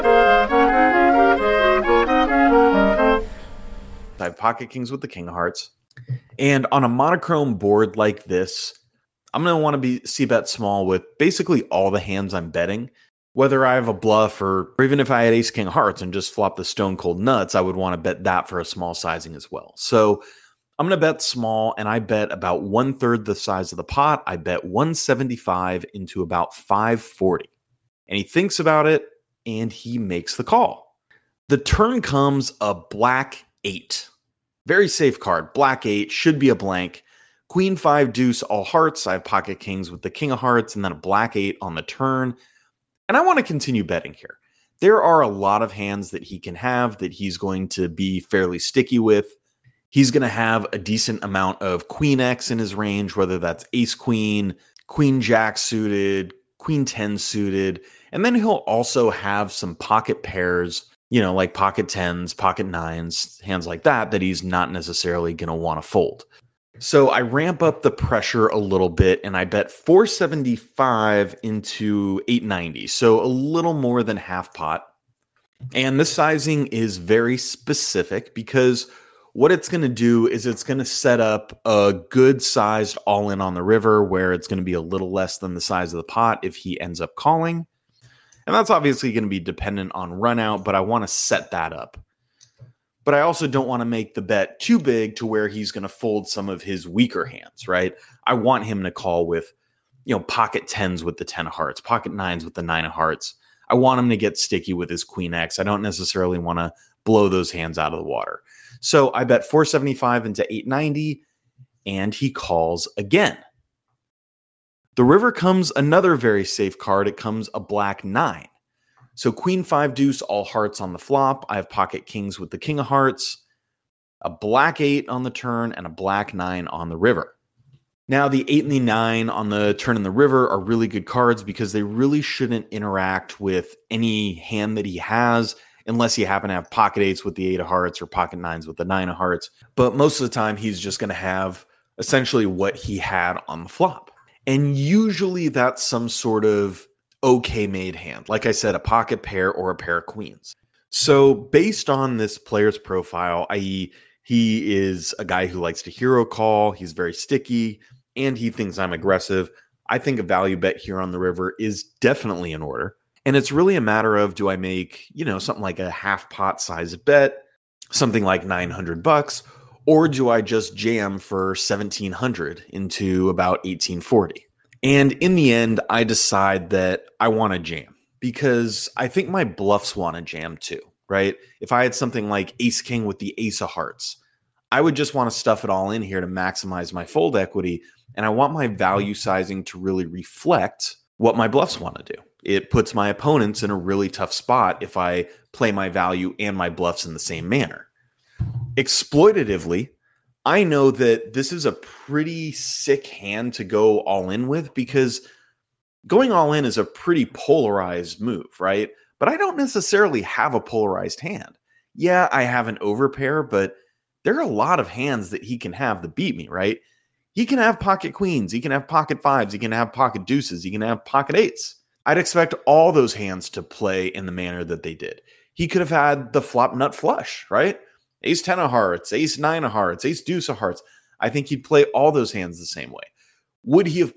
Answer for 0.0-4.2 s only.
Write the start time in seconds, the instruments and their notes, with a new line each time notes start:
0.00 bassoon A#3, clarinet G#4, oboe C5, flute F5
0.26 bassoon G#3
0.48 bassoon A#3, clarinet C#4, oboe C#5, flute F#5
0.67 bassoon C4, clarinet D#4, oboe G#4
0.89 bassoon C#4, clarinet F4, flute F5
1.13 clarinet G4, oboe A#4
1.35 bassoon G#3, clarinet G#4, oboe C5, flute D#5
1.59 clarinet F#4
1.81 bassoon A#3, clarinet F4, oboe C#5, flute G#5
2.04 bassoon C4, clarinet D#4, oboe D#5, flute F#5
2.25 clarinet C#4, bassoon C#4, oboe G#4, flute F5
2.48 bassoon A#3, oboe A#4, flute F#5
2.72 bassoon G3, flute D#5
2.94 bassoon A3, clarinet C4, oboe C5